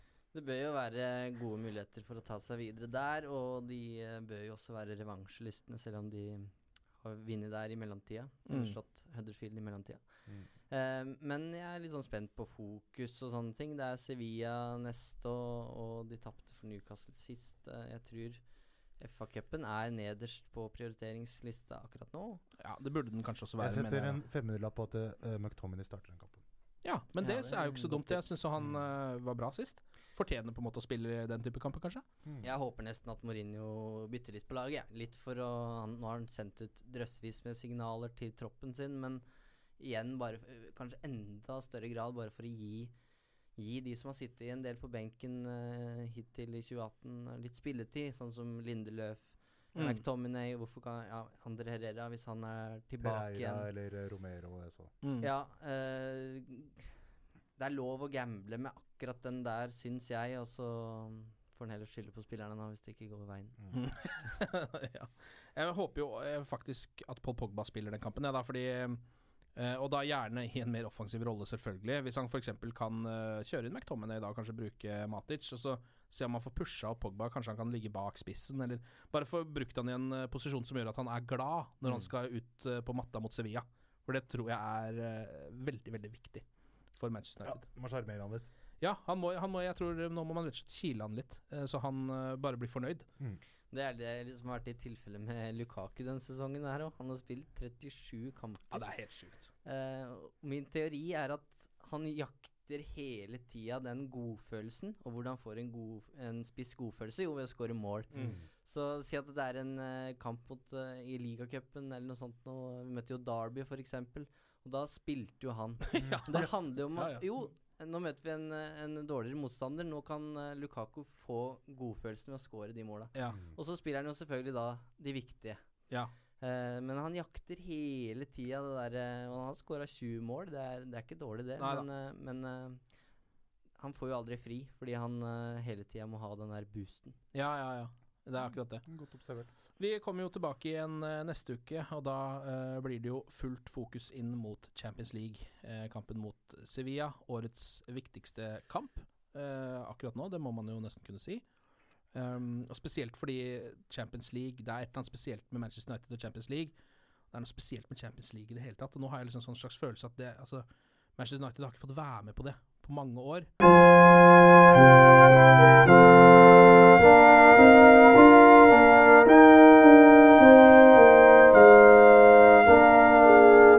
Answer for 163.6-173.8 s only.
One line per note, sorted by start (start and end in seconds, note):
163.60 164.74 F3
163.60 165.31 F4
163.60 165.58 C5
163.60 164.73 G#5
164.74 165.85 C3
164.74 165.87 G5
165.31 165.86 E4
165.58 165.86 A#4
165.85 166.98 F3
165.85 167.00 C4
165.85 167.01 A4
165.85 169.26 F5
166.99 167.55 A#3
166.99 167.57 D4
166.99 170.40 A#4
167.57 168.14 C4
167.57 168.13 D#4
168.15 168.70 D4
168.15 168.69 F4
168.69 169.25 A#3
168.69 169.25 D4
169.25 169.81 D#4
169.25 172.65 D#4
169.25 171.53 G5
169.81 170.38 D4
170.39 170.95 C4
170.39 172.65 C5
170.95 171.52 A#3
171.53 172.66 G#3
171.53 173.78 F5
172.65 173.78 A#3
172.65 173.78 D4
172.65 173.22 A#4
173.24 173.78 G#4